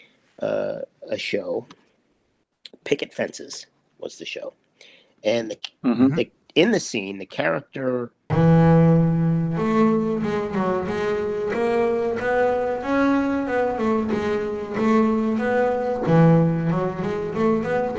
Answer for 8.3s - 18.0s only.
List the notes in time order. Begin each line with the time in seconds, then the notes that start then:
8.30 E3
9.57 A3
10.22 G#3
10.55 F#3
10.87 G#3
11.53 A#3
12.19 B3
12.82 C#4
13.47 B3
13.78 A3
14.11 G#3
14.77 A3
15.38 B3
16.06 E3
16.70 F#3
17.02 G#3
17.34 A3
17.63 B3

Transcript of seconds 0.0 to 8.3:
uh, a show. Picket Fences was the show, and the, Mhm. the in the scene the character,